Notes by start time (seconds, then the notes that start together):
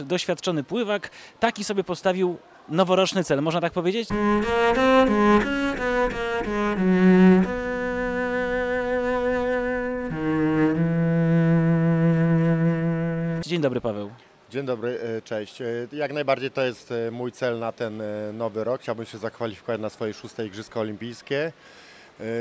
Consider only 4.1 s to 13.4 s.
4.10 G#3
4.43 A#3
4.75 C4
5.07 G#3
5.43 C#4
5.77 B3
6.11 A#3
6.45 G#3
6.77 F#3
7.44 B3
10.10 D#3
10.75 E3